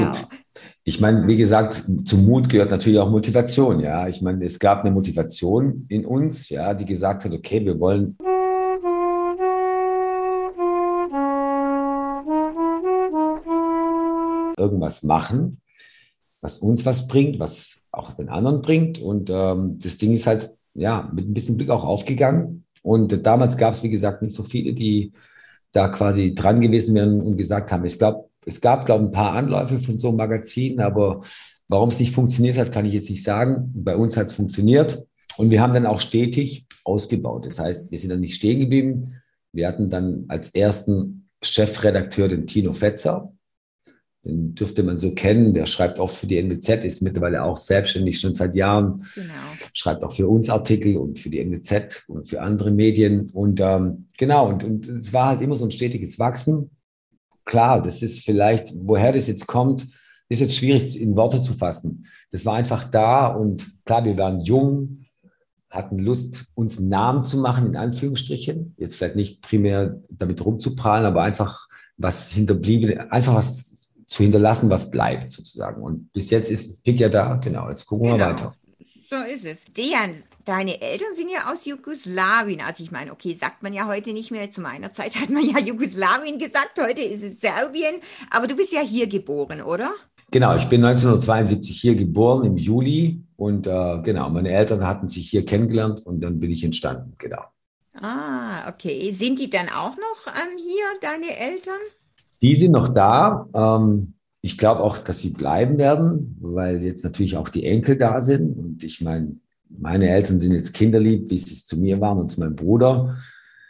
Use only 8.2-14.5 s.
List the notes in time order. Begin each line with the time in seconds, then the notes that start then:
8.20 F#4
8.78 F4
9.35 F#4
10.53 F4
11.07 C#4
12.23 D#4
12.52 E4
12.80 F#4
13.09 D#4
13.43 E4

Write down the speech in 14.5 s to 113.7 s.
irgendwas machen, was uns was bringt, was auch den anderen bringt. Und ähm, das Ding ist halt, ja, mit ein bisschen Glück auch aufgegangen. Und damals gab es, wie gesagt, nicht so viele, die da quasi dran gewesen wären und gesagt haben, ich glaube, es gab, glaube ich, ein paar Anläufe von so einem Magazin, aber warum es nicht funktioniert hat, kann ich jetzt nicht sagen. Bei uns hat es funktioniert und wir haben dann auch stetig ausgebaut. Das heißt, wir sind dann nicht stehen geblieben. Wir hatten dann als ersten Chefredakteur den Tino Fetzer, den dürfte man so kennen. Der schreibt auch für die NWZ, ist mittlerweile auch selbstständig schon seit Jahren. Genau. Schreibt auch für uns Artikel und für die NWZ und für andere Medien. Und ähm, genau, und, und es war halt immer so ein stetiges Wachsen. Klar, das ist vielleicht, woher das jetzt kommt, ist jetzt schwierig in Worte zu fassen. Das war einfach da und klar, wir waren jung, hatten Lust, uns einen Namen zu machen, in Anführungsstrichen. Jetzt vielleicht nicht primär damit rumzuprallen, aber einfach was hinterblieben, einfach was zu hinterlassen, was bleibt sozusagen. Und bis jetzt ist das Pick ja da. Genau, jetzt gucken genau. wir weiter. So ist es. Dejan, deine Eltern sind ja aus Jugoslawien. Also ich meine, okay, sagt man ja heute nicht mehr. Zu meiner Zeit hat man ja Jugoslawien gesagt. Heute ist es Serbien. Aber du bist ja hier geboren, oder? Genau, ich bin 1972 hier geboren im Juli. Und äh, genau, meine Eltern hatten sich hier kennengelernt und dann bin ich entstanden. Genau. Ah, okay. Sind die dann auch noch ähm, hier, deine Eltern? Die sind noch da. Ähm, ich glaube auch, dass sie bleiben werden, weil jetzt natürlich auch die Enkel da sind. Und ich meine, meine Eltern sind jetzt kinderlieb, wie sie es zu mir waren und zu meinem Bruder.